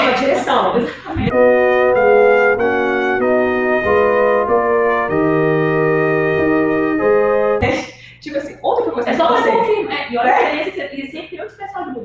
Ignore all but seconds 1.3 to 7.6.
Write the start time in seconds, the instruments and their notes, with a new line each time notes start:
1.30 tuba B3, trombone B3, horn F#4, trumpet D#5
1.94 tuba G#3, horn G#4, trumpet F5
2.56 tuba A#3, trombone C#4, horn F#4, trumpet F#5
3.18 tuba B3, trombone D#4, trumpet D#5
3.84 tuba G#3, trombone F4, horn B4
4.47 tuba A#3, horn A#4, trumpet D5
5.08 tuba D#3, trombone G4, trumpet D#5
6.37 tuba D#4
6.98 tuba G#3, trombone G#4, horn C5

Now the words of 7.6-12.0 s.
né? Tipo assim, ontem foi É conversar só com você. confirmar. É, E olha a experiência que você sempre tem outro especial de.